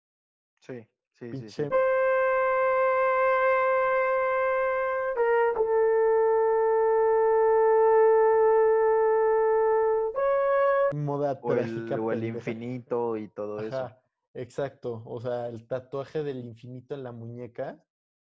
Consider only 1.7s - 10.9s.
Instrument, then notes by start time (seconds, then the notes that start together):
horn
1.70 C5
5.16 A#4
5.56 A4
10.14 C#5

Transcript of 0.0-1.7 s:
Sí, sí, sí, pinche sí.